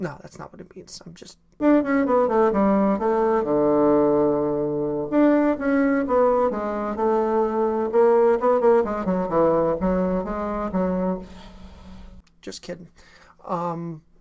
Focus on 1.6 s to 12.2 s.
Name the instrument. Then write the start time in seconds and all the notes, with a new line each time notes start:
bassoon
1.60 D4
1.83 C#4
2.06 B3
2.28 A3
2.52 G3
2.98 A3
3.43 D3
5.10 D4
5.58 C#4
6.07 B3
6.50 G#3
6.95 A3
7.92 A#3
8.40 B3
8.60 A#3
8.84 G#3
9.05 F#3
9.29 E3
9.80 F#3
10.24 G#3
10.72 F#3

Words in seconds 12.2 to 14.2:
just kidding, um,